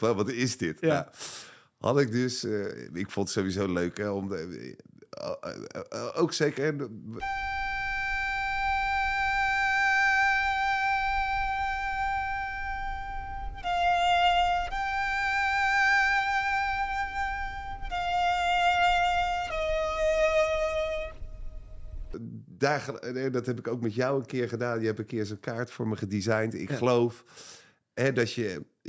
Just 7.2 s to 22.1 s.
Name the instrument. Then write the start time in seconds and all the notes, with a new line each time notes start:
violin
7.20 G5
13.62 F5
14.70 G5
17.89 F5
19.50 D#5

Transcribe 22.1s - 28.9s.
daar, eh, dat heb ik ook met jou een keer gedaan. Je hebt een keer zo'n kaart voor me gedesigned. Ik geloof hè, dat je,